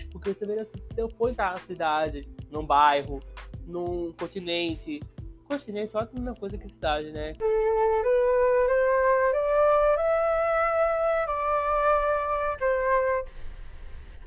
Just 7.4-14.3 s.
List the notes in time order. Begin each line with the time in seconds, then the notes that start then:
7.40 A4
8.03 B4
8.67 C5
9.33 D5
9.96 E5
11.26 D5
12.60 C5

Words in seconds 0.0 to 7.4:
Porque você vê assim, se eu for entrar na cidade num bairro, num continente. Continente é a mesma coisa que cidade, né?